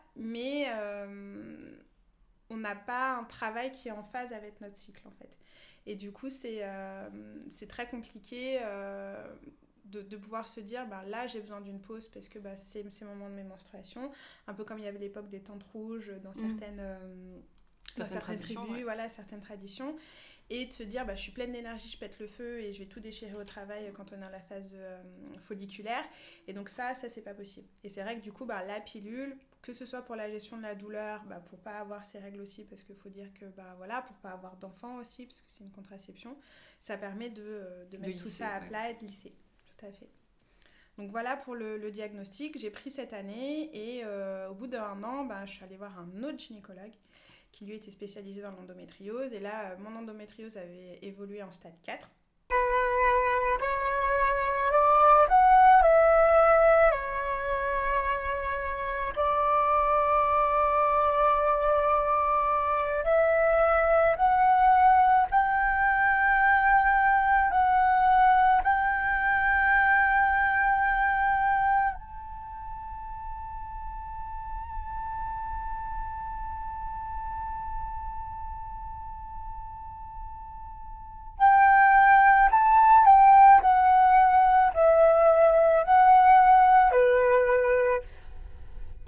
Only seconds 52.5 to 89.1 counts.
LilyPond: \new Staff \with { instrumentName = "flute" } { \time 4/4 \tempo 4 = 54 b'4 cis''4 d''8 fis''8 e''4 | cis''2 d''2~ | d''4. e''4 fis''4 g''8~ | g''4. fis''4 g''4.~ |
g''4. a''2~ a''8~ | a''1~ | a''2 g''4 a''8 g''8 | fis''4 e''4 fis''4 b'4 | }